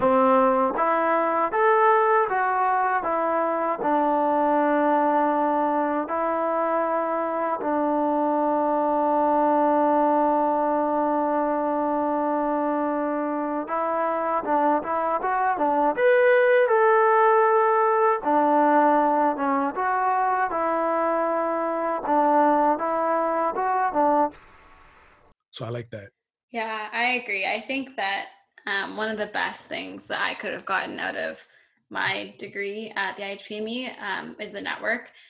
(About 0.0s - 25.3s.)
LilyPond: \new Staff \with { instrumentName = "trombone" } { \time 4/4 \tempo 4 = 79 c'4 e'4 a'4 fis'4 | e'4 d'2. | e'2 d'2~ | d'1~ |
d'2 e'4 d'8 e'8 | fis'8 d'8 b'4 a'2 | d'4. cis'8 fis'4 e'4~ | e'4 d'4 e'4 fis'8 d'8 | }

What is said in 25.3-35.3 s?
So I like that. Yeah, I agree. I think that um, one of the best things that I could have gotten out of my degree at the IHPME um, is the network.